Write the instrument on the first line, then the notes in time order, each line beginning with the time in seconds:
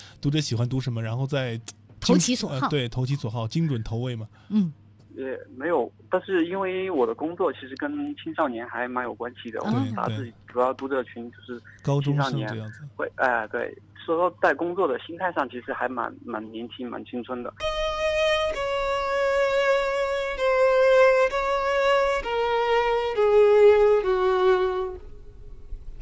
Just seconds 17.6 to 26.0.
violin
17.60 D#5
18.54 C#5
20.37 C5
21.30 C#5
22.23 A#4
23.15 G#4
24.03 F#4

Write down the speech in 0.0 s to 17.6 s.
读者喜欢读什么，然后再投其所好呃对，投其所好，精准投喂吗？嗯也没有，但是因为我的工作其实跟青少年还蛮有关系的，我对们杂志主要读者群就是高中青少年生这样子，会，哎、对，说在工作的心态上其实还蛮蛮年轻、蛮青春的。